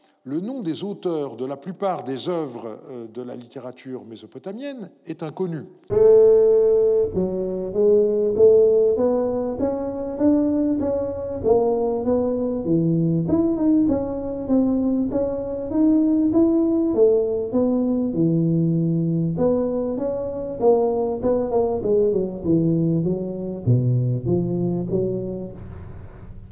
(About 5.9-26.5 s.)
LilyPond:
\new Staff \with { instrumentName = "tuba" } { \time 4/4 \tempo 4 = 98 a2 fis4 gis4 | a4 b4 cis'4 d'4 | cis'4 ais4 b4 e4 | e'8 dis'8 cis'4 c'4 cis'4 |
dis'4 e'4 a4 b4 | e2 b4 cis'4 | ais4 b8 ais8 gis8 fis8 e4 | fis4 b,4 f4 fis4 | }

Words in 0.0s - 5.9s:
le nom des auteurs de la plupart des œuvres euh, de la littérature mésopotamienne est inconnu